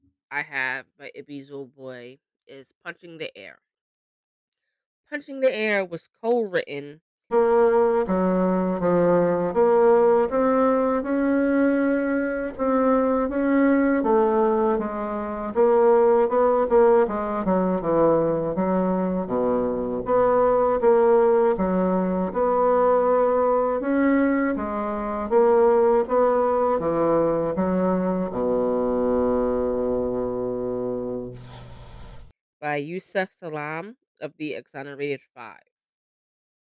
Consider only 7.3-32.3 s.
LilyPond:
\new Staff \with { instrumentName = "bassoon" } { \time 4/4 \tempo 4 = 80 ais4 fis4 f4 ais4 | c'4 cis'2 c'4 | cis'4 a4 gis4 ais4 | b8 ais8 gis8 fis8 e4 fis4 |
b,4 b4 ais4 fis4 | b2 cis'4 gis4 | ais4 b4 e4 fis4 | b,1 | }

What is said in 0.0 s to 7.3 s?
I have by Ibi Zoboi is Punching the Air. Punching the Air was co-written